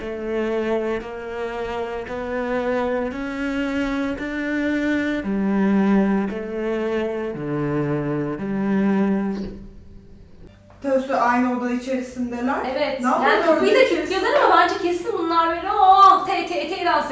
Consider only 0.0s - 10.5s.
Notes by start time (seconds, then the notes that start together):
0.00 A3
1.00 A#3
2.08 B3
3.11 C#4
4.18 D4
5.23 G3
6.29 A3
7.34 D3
8.38 G3